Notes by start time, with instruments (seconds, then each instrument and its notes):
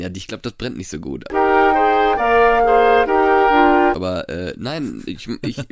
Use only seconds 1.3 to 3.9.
1.30 bassoon D#4, clarinet G4, oboe A#4, flute G5
1.74 clarinet G#4, oboe C5
2.16 bassoon A#3, clarinet A#4, oboe D5, flute F5
2.63 clarinet G#4, oboe C5
3.05 bassoon D#4, clarinet G4, oboe A#4, flute G5
3.49 bassoon D4, clarinet F4